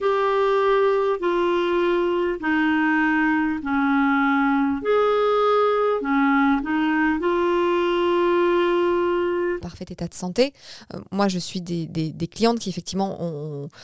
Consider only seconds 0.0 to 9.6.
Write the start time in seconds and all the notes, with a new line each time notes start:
0.01 G4
1.19 F4
2.39 D#4
3.62 C#4
4.82 G#4
6.01 C#4
6.62 D#4
7.19 F4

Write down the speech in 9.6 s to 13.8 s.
parfait état de santé. Euh, moi, je suis des, des- des clientes qui, effectivement, ont,